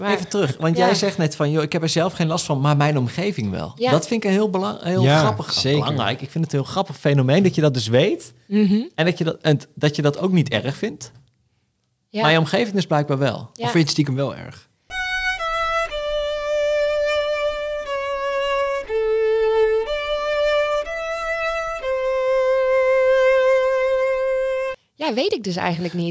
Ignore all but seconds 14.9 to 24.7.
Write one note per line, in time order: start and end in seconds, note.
14.90 15.38 F#5
15.38 15.87 E5
15.90 17.85 D5
17.85 18.83 C#5
18.87 19.86 A4
19.86 20.84 D5
20.85 21.82 E5
21.82 24.75 C5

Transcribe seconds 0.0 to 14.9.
Maar Even terug, want Ja. jij zegt net van, joh, ik heb er zelf geen last van, maar mijn omgeving wel. Ja. Dat vind ik een heel, belang, heel Ja, grappig, zeker. belangrijk. Ik vind het een heel grappig fenomeen dat je dat dus weet. Mhm, En dat je dat, en dat, je dat ook niet erg vindt. ja. Maar je omgeving is blijkbaar wel. Ja. Of vind je het stiekem wel erg?